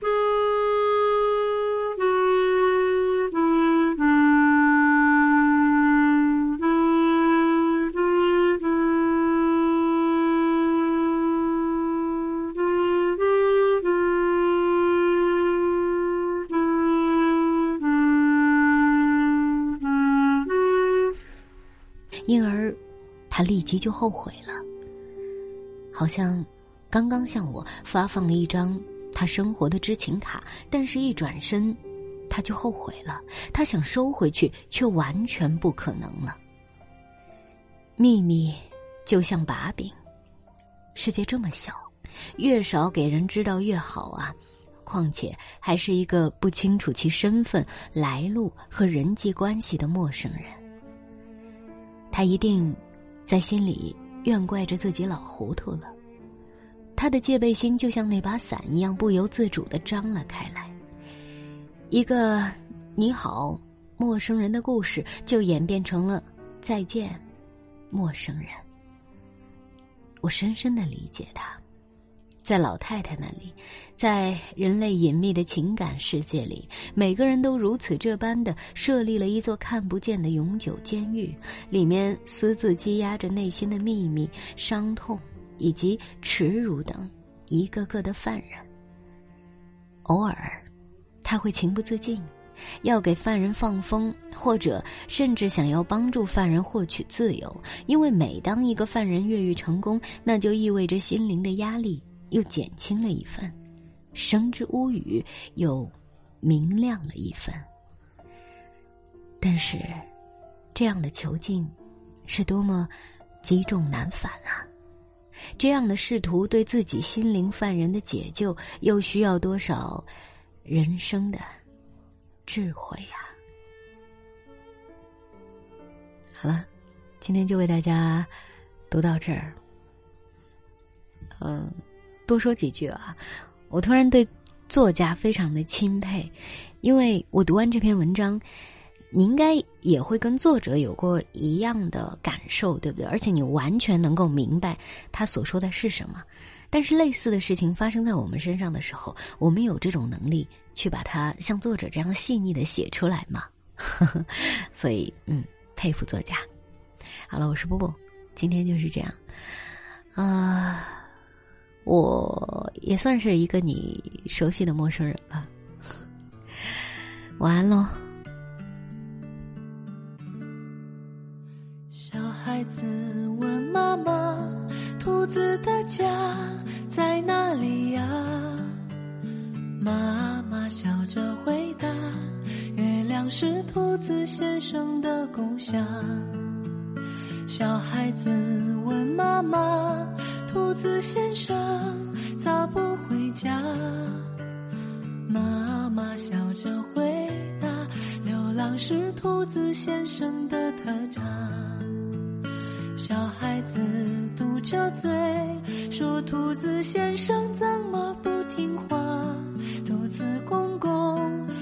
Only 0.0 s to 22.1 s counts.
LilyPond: \new Staff \with { instrumentName = "clarinet" } { \time 4/4 \tempo 4 = 91 gis'2. fis'4~ | fis'4 e'4 d'2~ | d'2 e'2 | f'4 e'2.~ |
e'2. f'4 | g'4 f'2.~ | f'4 e'2 d'4~ | d'2 cis'4 fis'4 | }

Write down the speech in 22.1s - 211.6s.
因而他立即就后悔了。好像刚刚向我发放了一张他生活的知情卡，但是一转身，他就后悔了。他想收回去，却完全不可能了。秘密就像把柄，世界这么小，越少给人知道越好啊！况且还是一个不清楚其身份、来路和人际关系的陌生人，他一定在心里。怨怪着自己老糊涂了，他的戒备心就像那把伞一样，不由自主的张了开来。一个“你好，陌生人”的故事就演变成了“再见，陌生人”。我深深的理解他，在老太太那里，在人类隐秘的情感世界里，每个人都如此这般的设立了一座看不见的永久监狱，里面私自积压着内心的秘密、伤痛以及耻辱等一个个的犯人。偶尔，他会情不自禁，要给犯人放风，或者甚至想要帮助犯人获取自由，因为每当一个犯人越狱成功，那就意味着心灵的压力又减轻了一分，生之屋宇又明亮了一分。但是，这样的囚禁是多么积重难返啊！这样的试图对自己心灵犯人的解救，又需要多少人生的智慧呀！好了，今天就为大家读到这儿。嗯，多说几句啊！我突然对作家非常的钦佩，因为我读完这篇文章，你应该也会跟作者有过一样的感受，对不对？而且你完全能够明白他所说的是什么。但是类似的事情发生在我们身上的时候，我们有这种能力去把它像作者这样细腻的写出来吗？所以，嗯，佩服作家。好了，我是波波，今天就是这样。啊。我也算是一个你熟悉的陌生人吧，晚安喽。小孩子问妈妈：“兔子的家在哪里呀？”妈妈笑着回答：“月亮是兔子先生的故乡。”小孩子问妈妈。兔子先生咋不回家？妈妈笑着回答：“流浪是兔子先生的特长。”小孩子嘟着嘴说：“兔子先生怎么不听话？兔子公公、